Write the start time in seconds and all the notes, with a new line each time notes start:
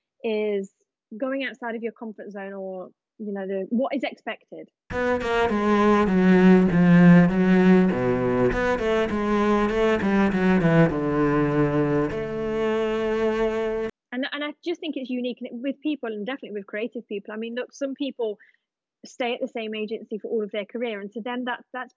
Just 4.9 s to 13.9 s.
4.91 B3
5.21 A#3
5.49 G#3
6.07 F#3
6.71 F3
7.29 F#3
7.91 B2
8.52 B3
8.78 A3
9.10 G#3
9.69 A3
10.02 G3
10.32 F#3
10.61 E3
10.89 D3
12.10 A3